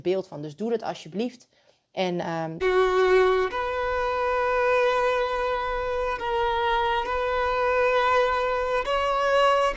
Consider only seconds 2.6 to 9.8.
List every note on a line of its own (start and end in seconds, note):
2.60 3.50 F#4
3.50 6.18 B4
6.18 7.05 A#4
7.05 8.84 B4
8.84 9.74 C#5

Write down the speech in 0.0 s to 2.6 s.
beeld van. Dus doe dat alsjeblieft. En um,